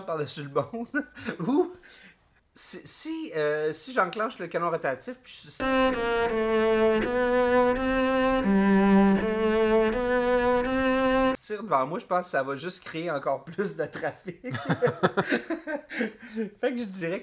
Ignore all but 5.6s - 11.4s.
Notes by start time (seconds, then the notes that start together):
5.60 C4
5.93 A#3
6.29 A3
7.04 B3
7.76 C4
8.43 G3
9.20 A3
9.93 B3
10.65 C4